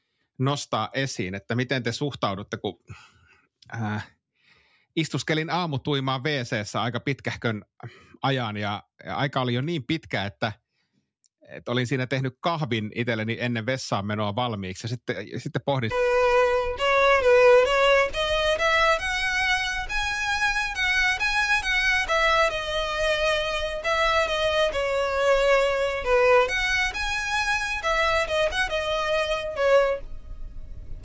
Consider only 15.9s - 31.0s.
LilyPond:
\new Staff \with { instrumentName = "violin" } { \time 4/4 \tempo 4 = 136 b'2 cis''4 b'4 | cis''4 dis''4 e''4 fis''4~ | fis''4 gis''2 fis''4 | gis''4 fis''4 e''4 dis''4~ |
dis''2 e''4 dis''4 | cis''2. b'4 | fis''4 gis''2 e''4 | dis''8 fis''8 dis''2 cis''4 | }